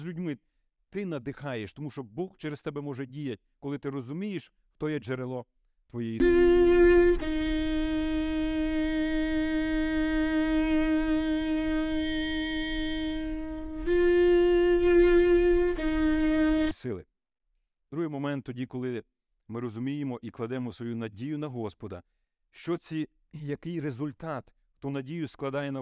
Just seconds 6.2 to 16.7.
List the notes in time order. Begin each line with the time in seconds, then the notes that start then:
6.20 F4
7.21 D#4
13.86 F4
15.77 D#4